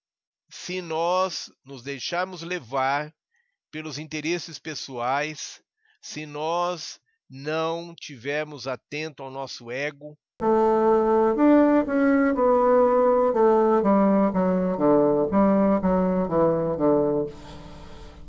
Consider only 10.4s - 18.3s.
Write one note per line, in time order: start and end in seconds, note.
10.40 11.35 A3
11.35 11.84 D4
11.86 12.34 C#4
12.34 13.33 B3
13.33 13.82 A3
13.82 14.31 G3
14.33 14.77 F#3
14.77 15.26 D3
15.31 15.80 G3
15.81 16.28 F#3
16.28 16.77 E3
16.77 17.26 D3